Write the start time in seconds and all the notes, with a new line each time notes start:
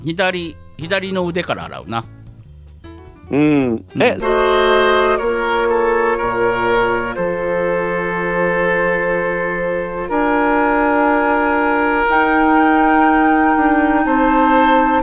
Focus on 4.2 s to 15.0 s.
4.20 A3 F#4 C5 D#5
5.17 A#3 F4 A#4 C#5
5.69 A4
6.17 A#2 A#4
7.14 F3 A4 C5
10.08 D4 A#4 G#5
12.08 D#4 G5
13.56 D4
14.05 C4 C5 A5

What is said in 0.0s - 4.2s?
左左の腕から洗うなうん。えうん。